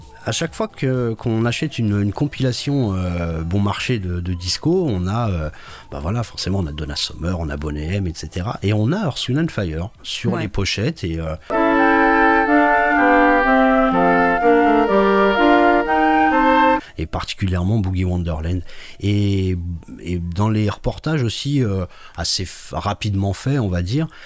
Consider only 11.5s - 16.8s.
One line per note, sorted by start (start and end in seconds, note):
11.50 12.46 C#4
11.50 12.46 E4
11.50 12.95 A4
11.50 11.74 E5
11.77 12.46 G5
12.46 12.94 D4
12.46 13.42 D4
12.46 13.42 F5
12.95 13.45 B3
12.95 13.91 G4
13.42 14.38 C4
13.42 13.90 C4
13.42 13.92 E5
13.90 14.38 F3
13.90 14.40 A4
13.90 14.87 F5
14.41 14.63 A#3
14.41 14.87 D4
14.41 16.31 A#4
14.63 14.87 A3
14.87 15.36 G3
14.87 15.35 G4
14.87 15.34 D5
15.34 15.85 D4
15.34 15.83 F4
15.34 15.82 F5
15.85 16.30 D#4
15.85 16.80 D#4
15.85 16.31 G5
16.30 16.78 C4
16.30 16.79 C5
16.30 16.79 A5